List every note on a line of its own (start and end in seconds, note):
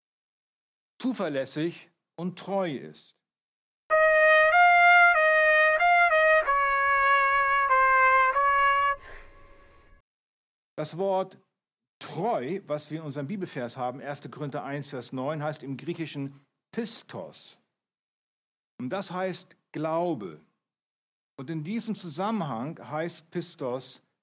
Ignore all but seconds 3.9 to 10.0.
3.90 4.51 D#5
4.51 5.14 F5
5.14 5.78 D#5
5.79 6.10 F5
6.10 6.42 D#5
6.46 7.69 C#5
7.69 8.33 C5
8.33 8.97 C#5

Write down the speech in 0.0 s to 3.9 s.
zuverlässig und treu ist.